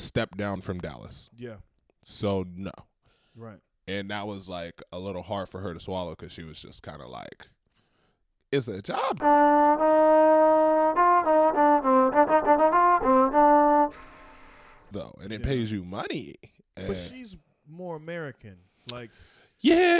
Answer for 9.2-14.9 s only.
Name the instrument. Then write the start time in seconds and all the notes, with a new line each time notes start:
trombone
9.20 D4
9.78 D#4
10.96 F4
11.24 D#4
11.54 D4
11.82 C4
12.12 D4
12.27 D#4
12.45 D4
12.58 D#4
12.72 F4
13.03 C4
13.31 D4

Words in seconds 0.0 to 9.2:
step down from Dallas. Yeah. So no. Right. and that was like a little hard for her to swallow because she was just kind of like, "It's a job